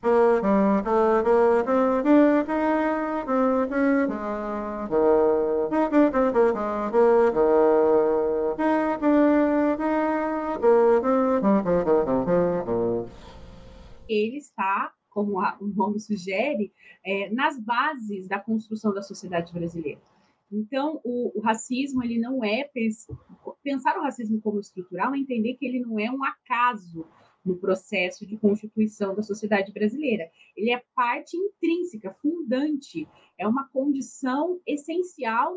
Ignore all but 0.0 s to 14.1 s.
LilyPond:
\new Staff \with { instrumentName = "bassoon" } { \time 4/4 \tempo 4 = 147 ais4 g4 a4 ais4 | c'4 d'4 dis'2 | c'4 cis'4 gis2 | dis2 dis'8 d'8 c'8 ais8 |
gis4 ais4 dis2~ | dis4 dis'4 d'2 | dis'2 ais4 c'4 | g8 f8 dis8 c8 f4 ais,4 | }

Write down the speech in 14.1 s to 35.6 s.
ele está, como o nome sugere, é, nas bases da construção da sociedade brasileira. Então, o, o, racismo ele não é pensar o racismo como estrutural, é entender que ele não é um acaso no processo de constituição da sociedade brasileira. Ele é parte intrínseca, fundante, é uma condição essencial